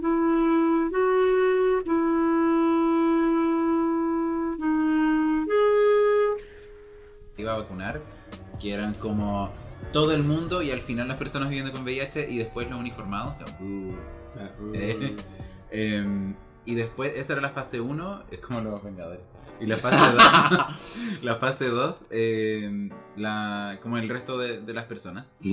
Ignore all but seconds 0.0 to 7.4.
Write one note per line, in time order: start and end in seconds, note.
0.00 0.90 E4
0.90 1.81 F#4
1.85 4.57 E4
4.57 5.46 D#4
5.46 6.37 G#4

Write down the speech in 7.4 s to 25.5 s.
iba a vacunar, que eran como todo el mundo y al final las personas viviendo con VIH y después los uniformados. Uh, Ah, uh. Eh. Y después, esa era la fase 1, es como los Vengadores. Y la fase 2, la fase 2, em, la, como el resto de, de las personas.